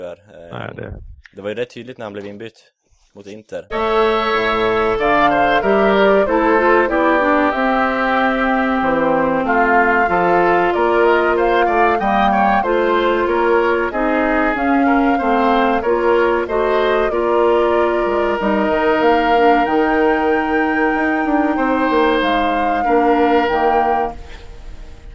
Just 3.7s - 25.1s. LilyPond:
<<
  \new Staff \with { instrumentName = "flute" } { \time 4/4 \tempo 4 = 94 e''2 f''4 e''8 d''8 | c''4 d''4 e''2 | c''4 f''2 d''8 dis''8 | f''4 g''4 c''4 cis''4 |
dis''4 f''2 cis''4 | dis''4 d''2 dis''4 | f''4 g''2.~ | g''4 f''2 g''4 | }
  \new Staff \with { instrumentName = "oboe" } { \time 4/4 cis''2 d''8 c''8 ais'4 | a'4 g'2.~ | g'4 f'4 a'4 ais'4 | c''8 d''8 dis''8 cis''8 c''4 ais'4 |
gis'4. ais'8 c''4 ais'4 | c''4 ais'2.~ | ais'1 | c''2 ais'2 | }
  \new Staff \with { instrumentName = "clarinet" } { \time 4/4 a'2. g'4 | e'8 f'8 e'8 d'8 c'2~ | c'2 f'2~ | f'4 ais4 f'2 |
dis'4 cis'4 c'4 f'4 | fis'4 f'2 dis'4~ | dis'8 d'8 dis'2.~ | dis'2 d'4 ais4 | }
  \new Staff \with { instrumentName = "bassoon" } { \time 4/4 a4 a,4 d4 g4 | a4 b4 c'2 | e4 a4 f4 ais4~ | ais8 a8 g4 a4 ais4 |
c'4 cis'4 a4 ais4 | a4 ais4. gis8 g8 dis8 | ais4 dis2 dis'8 d'8 | c'8 ais8 gis4 ais4 dis4 | }
>>